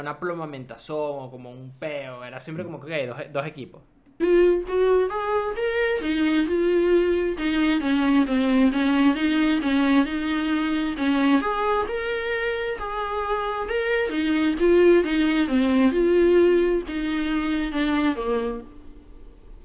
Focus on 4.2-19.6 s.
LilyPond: \new Staff \with { instrumentName = "viola" } { \time 4/4 \tempo 4 = 133 f'4 fis'4 gis'4 ais'4 | dis'4 f'2 dis'4 | cis'4 c'4 cis'4 dis'4 | cis'4 dis'2 cis'4 |
gis'4 ais'2 gis'4~ | gis'4 ais'4 dis'4 f'4 | dis'4 c'4 f'2 | dis'2 d'4 ais4 | }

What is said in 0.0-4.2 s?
una plomamentación o como un peo. Era siempre como que ok, dos, dos equipos.